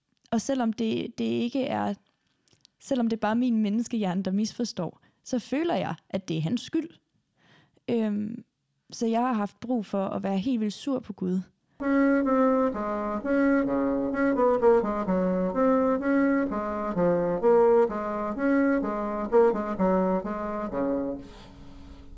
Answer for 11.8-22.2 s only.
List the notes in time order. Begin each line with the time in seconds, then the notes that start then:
11.80 C#4
12.24 C4
12.73 G#3
13.23 C#4
13.65 C#3
14.11 C#4
14.35 B3
14.60 A#3
14.82 G#3
15.06 F#3
15.53 C4
15.99 C#4
16.50 G#3
16.94 F3
17.41 A#3
17.88 G#3
18.35 C#4
18.81 G#3
19.31 A#3
19.52 G#3
19.78 F#3
20.23 G#3
20.70 C#3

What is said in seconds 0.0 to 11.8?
og selvom det, det ikke er, selvom det er bare min menneskehjerne, der misforstår, så føler jeg, at det er hans skyld. Øhm, så jeg har haft brug for at være helt vildt sur på Gud.